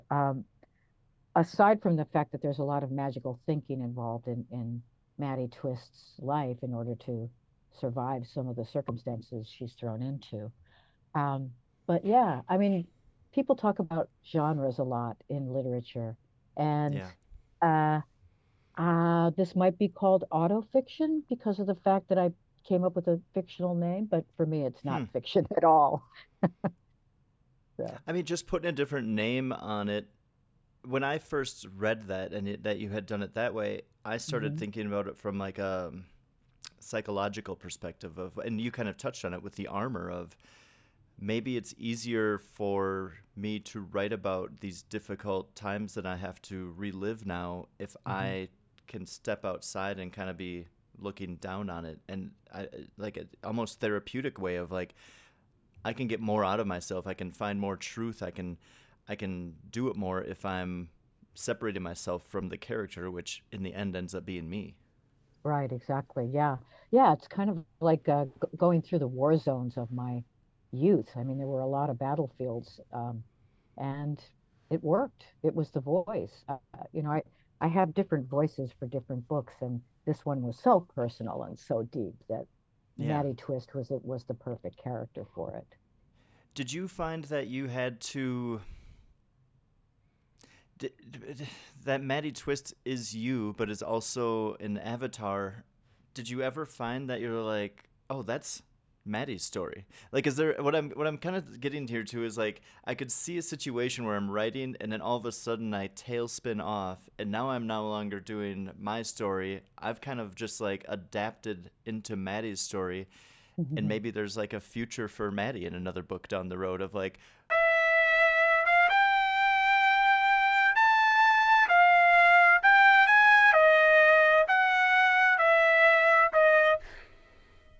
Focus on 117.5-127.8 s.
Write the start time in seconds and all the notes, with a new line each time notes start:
117.50 E5
118.65 F5
118.89 G5
120.75 A5
121.68 F5
122.62 G5
123.07 G#5
123.53 D#5
124.47 F#5
125.38 E5
126.33 D#5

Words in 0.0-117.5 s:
Um, aside from the fact that there's a lot of magical thinking involved in in Maddie Twist's life in order to survive some of the circumstances she's thrown into. Um, but yeah, I mean, people talk about genres a lot in literature, and Yeah. uh, uh, this might be called autofiction because of the fact that I came up with a fictional name, but for me, it's Hmm. not fiction at all. So, I mean, just putting a different name on it. When I first read that and it, that you had done it that way, I started mhm. thinking about it from like a psychological perspective of, and you kind of touched on it with the armor of maybe it's easier for me to write about these difficult times that I have to relive now if I can step outside and kind of be looking down on it and I like a almost therapeutic way of like I can get more out of myself. I can find more truth. I can I can do it more if I'm separating myself from the character, which in the end ends up being me. Right, exactly. Yeah. Yeah, it's kind of like uh, g going through the war zones of my youth. I mean, there were a lot of battlefields, um, and it worked. It was the voice. Uh, you know, I I have different voices for different books, and this one was so personal and so deep that Yeah. Twist was it was the perfect character for it. Did you find that you had to did, did- that Maddie Twist is you, but is also an avatar? Did you ever find that you're like, oh, that's Maddie's story? Like, is there what I'm what I'm kind of getting here to is like I could see a situation where I'm writing, and then all of a sudden I tailspin off, and now I'm no longer doing my story. I've kind of just like adapted into Maddie's story, and mm-hmm. maybe there's like a future for Maddie in another book down the road of like